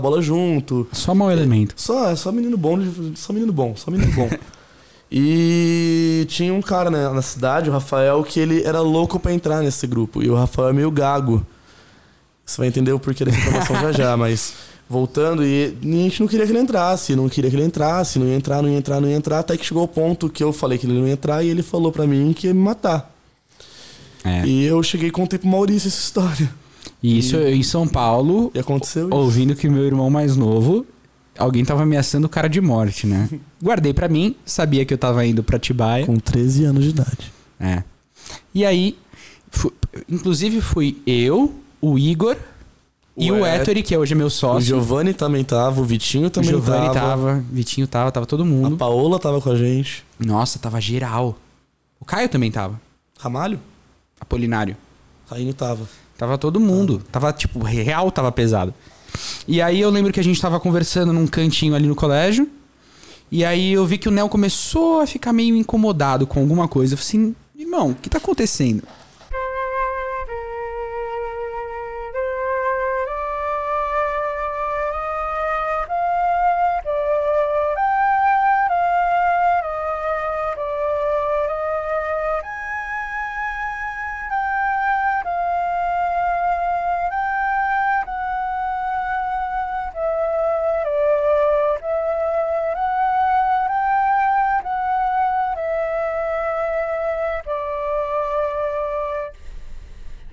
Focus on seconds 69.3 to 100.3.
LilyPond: \new Staff \with { instrumentName = "flute" } { \time 4/4 \tempo 4 = 64 c''4 ais'2 c''4 | d''2 dis''4 f''4 | d''4 g''4 f''4 dis''4 | d''4 dis''4 gis''2 |
g''4 f''2 g''4 | fis''2 e''4 d''4 | e''4 fis''4 g''4 fis''4 | e''2 d''2 | }